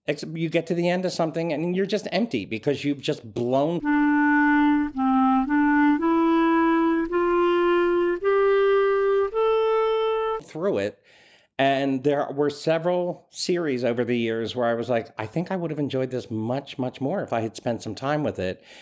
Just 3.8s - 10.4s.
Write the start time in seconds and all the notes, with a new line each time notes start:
3.80 D4
4.94 C4
5.46 D4
5.98 E4
7.08 F4
8.20 G4
9.31 A4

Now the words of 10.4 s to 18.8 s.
through it. And there were several series over the years where I was like, I think I would have enjoyed this much, much more if I had spent some time with it.